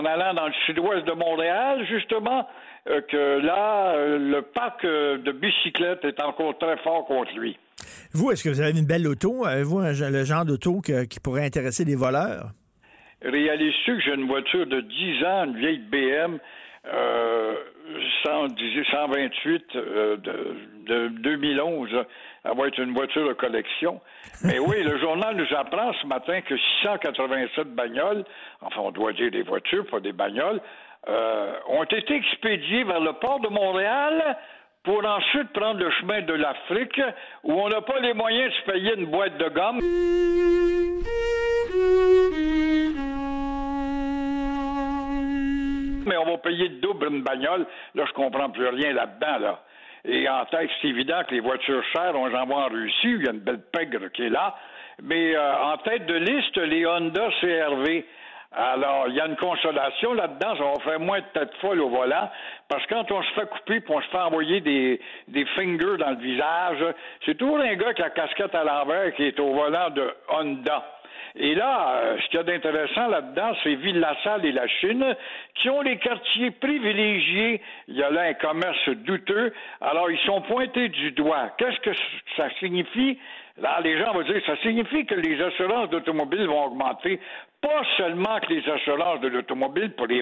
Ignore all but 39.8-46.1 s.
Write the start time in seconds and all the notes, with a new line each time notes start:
39.80 F4
41.05 A#4
41.68 F#4
42.31 D#4
42.94 C#4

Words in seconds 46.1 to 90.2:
mais on va payer double une bagnole. Là, je comprends plus rien là-dedans, là. Et en tête, c'est évident que les voitures chères, on en voit en Russie, il y a une belle pègre qui est là. Mais euh, en tête de liste, les Honda CRV. Alors, il y a une consolation là-dedans, ça va faire moins de tête folle au volant, parce que quand on se fait couper puis on se fait envoyer des, des fingers dans le visage, c'est toujours un gars qui a la casquette à l'envers qui est au volant de Honda. Et là, euh, ce qu'il y a d'intéressant là-dedans, c'est Ville-la-Salle et la Chine, qui ont les quartiers privilégiés. Il y a là un commerce douteux. Alors, ils sont pointés du doigt. Qu'est-ce que ça signifie? Là, les gens vont dire, ça signifie que les assurances d'automobile vont augmenter pas seulement que les assurances de l'automobile pour les